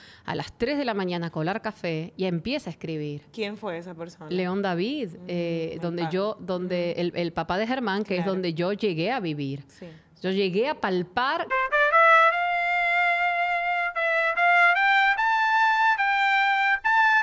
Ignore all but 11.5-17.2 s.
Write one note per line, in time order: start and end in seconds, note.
11.50 11.70 C5
11.71 11.91 D5
11.91 12.31 E5
12.31 13.94 F5
13.94 14.35 E5
14.36 14.75 F5
14.75 15.16 G5
15.17 15.97 A5
15.97 16.79 G5
16.84 17.23 A5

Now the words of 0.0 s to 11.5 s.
a las 3 de la mañana a colar café y empieza a escribir. ¿Quién fue esa persona? León David, eh, me donde yo, donde el, el papá de Germán, que es donde yo llegué a vivir. Sí. Yo llegué a palpar,